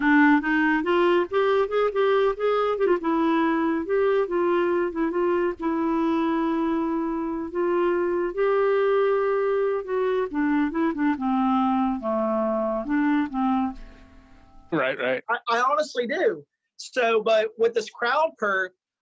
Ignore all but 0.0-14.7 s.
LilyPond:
\new Staff \with { instrumentName = "clarinet" } { \time 4/4 \tempo 4 = 140 d'4 dis'4 f'4 g'4 | gis'8 g'4 gis'4 g'16 f'16 e'4~ | e'4 g'4 f'4. e'8 | f'4 e'2.~ |
e'4. f'2 g'8~ | g'2. fis'4 | d'4 e'8 d'8 c'2 | a2 d'4 c'4 | }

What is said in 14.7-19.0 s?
right. Right. I, I honestly do. So, but with this CrowdPurr,